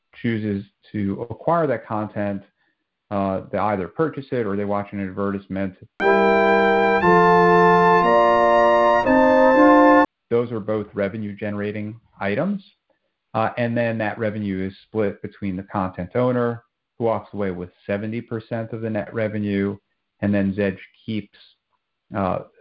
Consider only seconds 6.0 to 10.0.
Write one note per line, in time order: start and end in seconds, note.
6.00 7.02 G3
6.00 7.01 E4
6.00 7.04 A#4
6.00 7.01 G5
7.01 8.02 F3
7.01 9.04 F4
7.01 8.04 A4
7.01 8.03 A5
8.02 9.03 A#3
8.02 9.04 D5
8.02 9.05 A#5
9.04 9.54 C4
9.04 9.54 D#4
9.04 10.05 C5
9.04 10.05 A5
9.54 10.05 D4
9.54 10.05 F4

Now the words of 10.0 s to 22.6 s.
Those are both revenue generating items. Uh, and then that revenue is split between the content owner, who walks away with 70% of the net revenue, and then Zedge keeps uh,